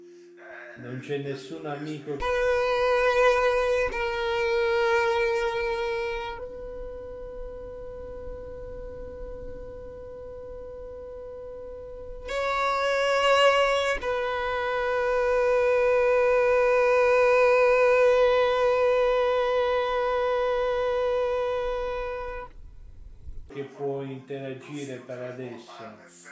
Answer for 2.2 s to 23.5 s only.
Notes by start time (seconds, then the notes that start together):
2.20 B4
3.92 A#4
6.38 B4
12.28 C#5
14.01 B4